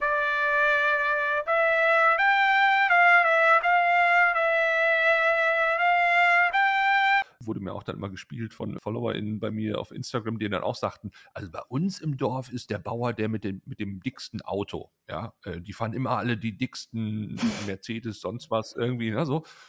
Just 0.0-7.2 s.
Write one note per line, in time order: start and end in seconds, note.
0.00 1.45 D5
1.46 2.18 E5
2.18 2.89 G5
2.89 3.24 F5
3.24 3.60 E5
3.62 4.34 F5
4.34 5.78 E5
5.78 6.50 F5
6.52 7.22 G5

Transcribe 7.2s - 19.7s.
wurde mir auch dann immer gespielt von FollowerInnen bei mir auf Instagram, die dann auch sagten, also bei uns im Dorf ist der Bauer der mit dem, mit dem dicksten Auto. Ja, äh, die fahren immer alle die dicksten Mercedes, sonst was irgendwie, ne, so.